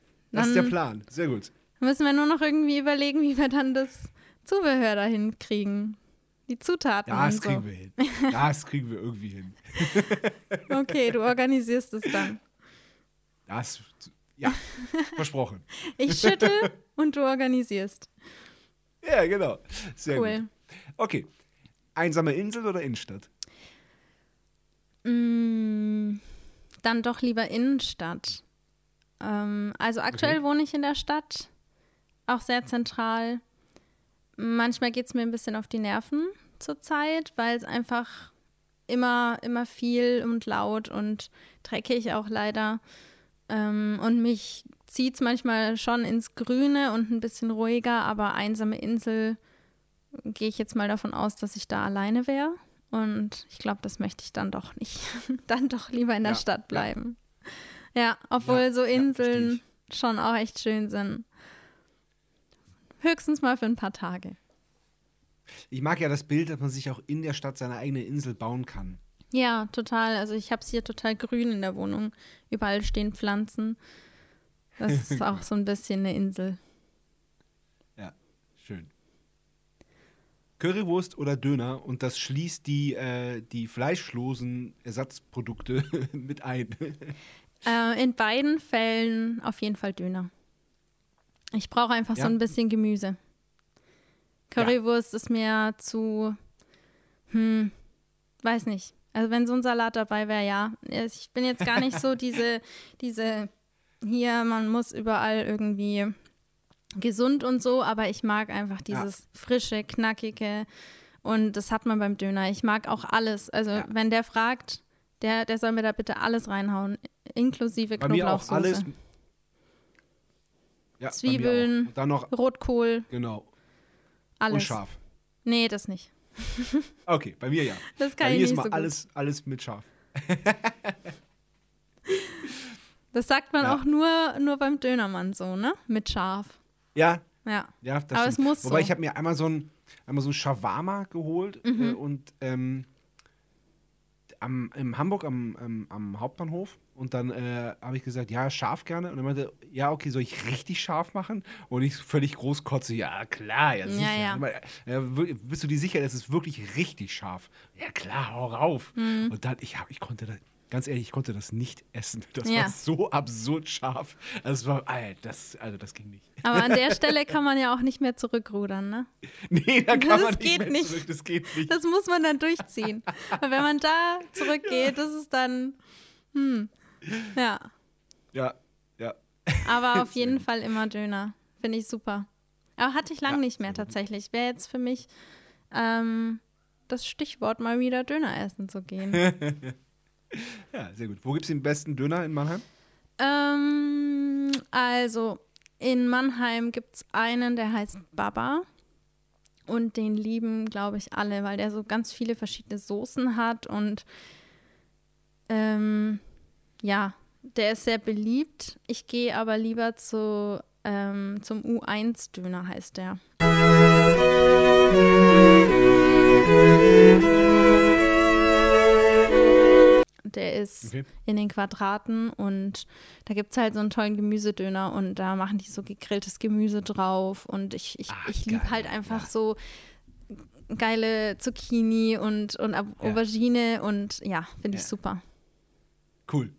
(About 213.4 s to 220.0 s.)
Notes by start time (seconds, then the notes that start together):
213.40 E3 G#4 B4 E5
214.15 B3 F#4 D#5
214.89 F#3 A#4 C#5
215.29 E4
215.66 B2 D#4 F#4 B4
216.44 E3 E4 G#4
216.78 F#3 A4
217.19 G#3 B4 E5
217.95 A3 C#5
218.70 A4
219.28 D#4 F#4 B4